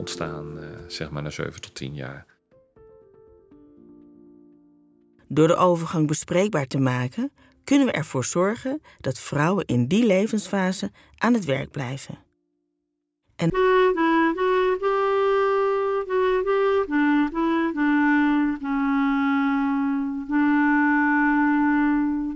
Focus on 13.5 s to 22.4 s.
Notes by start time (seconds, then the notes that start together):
13.52 F#4
13.93 E4
14.34 F#4
14.80 G4
16.06 F#4
16.43 G4
16.87 D4
17.31 E4
17.73 D4
18.60 C#4
20.27 D4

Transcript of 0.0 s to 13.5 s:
ontstaan, uh, zeg maar na 7 tot 10 jaar. Door de overgang bespreekbaar te maken, kunnen we ervoor zorgen dat vrouwen in die levensfase aan het werk blijven. En